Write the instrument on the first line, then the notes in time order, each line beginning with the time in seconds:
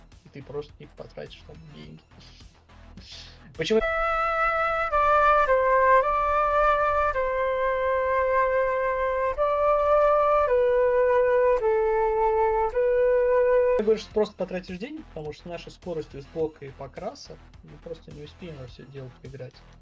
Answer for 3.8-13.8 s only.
flute
3.80 E5
4.91 D5
5.47 C5
6.02 D5
7.13 C5
9.36 D5
10.47 B4
11.60 A4
12.72 B4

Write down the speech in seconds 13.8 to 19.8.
я говорю, что просто потратишь деньги? Потому что с нашей скоростью сбока и покраса мы просто не успеем во все дело поиграть.